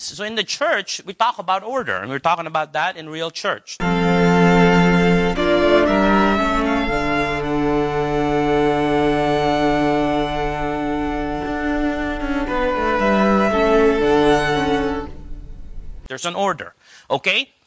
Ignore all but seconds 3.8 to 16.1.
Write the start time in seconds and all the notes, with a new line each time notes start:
3.80 F3 C4 A4 F5
5.36 A#3 D4 F4 D5
5.62 A3
5.86 G3 A#4 E5
6.37 A3 C#4 A4
6.65 F5
6.88 D3 D4
7.42 F#5
11.45 D4
12.20 C#4
12.47 B3 B4
12.75 A3
12.99 G3 E5
13.50 A3 C#4 A4
14.00 D3 D4 F#5
14.53 C#4